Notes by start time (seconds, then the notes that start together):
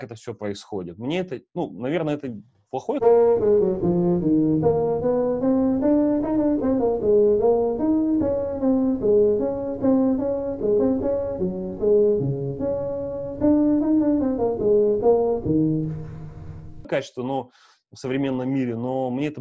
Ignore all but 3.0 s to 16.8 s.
3.01 A#3
3.40 G#3
3.59 F#3
3.82 F3
4.21 D#3
4.62 A#3
5.01 B3
5.40 C4
5.81 D4
6.22 D#4
6.37 D4
6.61 C4
6.79 A#3
7.01 G#3
7.39 A#3
7.79 D#4
8.20 C#4
8.59 C4
9.01 G#3
9.39 C#4
9.81 C4
10.18 C#4
10.61 G#3
10.79 C4
11.01 C#4
11.38 F#3
11.79 G#3
12.19 C#3
12.59 C#4
13.41 D4
13.81 D#4
14.00 D4
14.20 C4
14.38 A#3
14.59 G#3
15.01 A#3
15.45 D#3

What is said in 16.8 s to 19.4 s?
качество, но в современном мире, но мне это